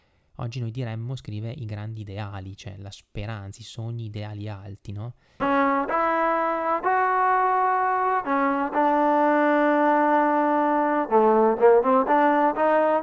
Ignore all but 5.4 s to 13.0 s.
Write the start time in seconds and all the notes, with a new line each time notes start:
5.40 C#4
5.89 E4
6.83 F#4
8.24 C#4
8.73 D4
11.09 A3
11.59 A#3
11.82 C4
12.07 D4
12.55 D#4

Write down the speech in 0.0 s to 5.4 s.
Oggi noi diremmo, scrive, i grandi ideali, cioè la speranza, i sogni ideali alti, no?